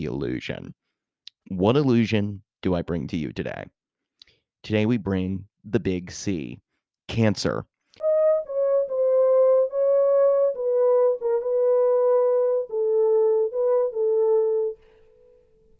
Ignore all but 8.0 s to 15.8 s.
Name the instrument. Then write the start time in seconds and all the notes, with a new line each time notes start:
horn
8.00 D#5
8.45 C#5
8.88 C5
9.70 C#5
10.54 B4
11.21 A#4
11.41 B4
12.69 A4
13.52 B4
13.92 A4